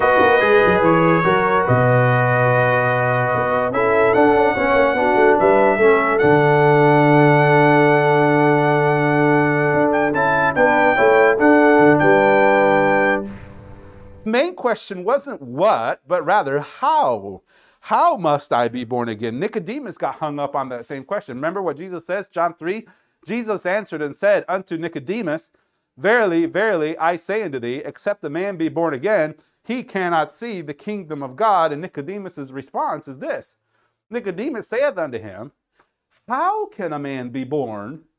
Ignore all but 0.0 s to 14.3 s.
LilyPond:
<<
  \new Staff \with { instrumentName = "trumpet" } { \time 4/4 \tempo 4 = 145 dis''2 cis''2 | dis''1~ | dis''4 e''4 fis''2~ | fis''4 e''2 fis''4~ |
fis''1~ | fis''1 | g''8 a''4 g''2 fis''8~ | fis''4 g''2. | }
  \new Staff \with { instrumentName = "horn" } { \time 4/4 b'2. ais'4 | b'1~ | b'4 a'2 cis''4 | fis'4 b'4 a'2~ |
a'1~ | a'1~ | a'4. b'4 cis''4 a'8~ | a'4 b'2. | }
  \new Staff \with { instrumentName = "trombone" } { \time 4/4 fis'4 gis'2 fis'4~ | fis'1~ | fis'4 e'4 d'4 cis'4 | d'2 cis'4 d'4~ |
d'1~ | d'1~ | d'8 e'4 d'4 e'4 d'8~ | d'1 | }
  \new Staff \with { instrumentName = "tuba" } { \time 4/4 b8 ais8 gis8 fis8 e4 fis4 | b,1 | b4 cis'4 d'8 cis'8 b8 ais8 | b8 a8 g4 a4 d4~ |
d1~ | d2.~ d8 d'8~ | d'8 cis'4 b4 a4 d'8~ | d'8 d8 g2. | }
>>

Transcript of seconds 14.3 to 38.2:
main question wasn't what, but rather how. How must I be born again? Nicodemus got hung up on that same question. Remember what Jesus says, John 3? Jesus answered and said unto Nicodemus, Verily, verily, I say unto thee, except a man be born again, he cannot see the kingdom of God. And Nicodemus' response is this Nicodemus saith unto him, How can a man be born